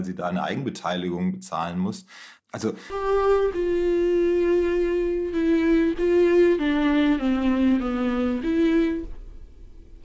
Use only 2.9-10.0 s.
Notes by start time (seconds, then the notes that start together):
2.90 G4
3.53 F4
5.33 E4
5.98 F4
6.58 D4
7.19 C4
7.80 B3
8.43 E4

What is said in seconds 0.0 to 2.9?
sie da eine Eigenbeteiligung bezahlen muss. Also